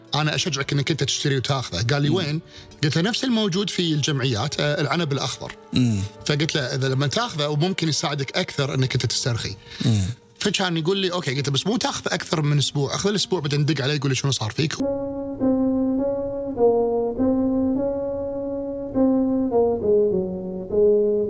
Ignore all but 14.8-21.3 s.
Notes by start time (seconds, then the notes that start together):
14.80 C#4
15.40 C4
15.97 C#4
16.56 A#3
17.17 C4
17.75 C#4
18.94 C4
19.51 A#3
19.81 G#3
20.10 F#3
20.70 G#3